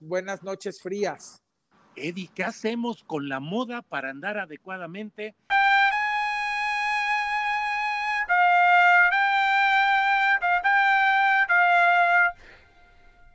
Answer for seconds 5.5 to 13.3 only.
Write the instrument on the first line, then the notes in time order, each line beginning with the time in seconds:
trumpet
5.50 G5
5.91 G#5
8.28 F5
9.11 G5
10.41 F5
10.63 G5
11.48 F5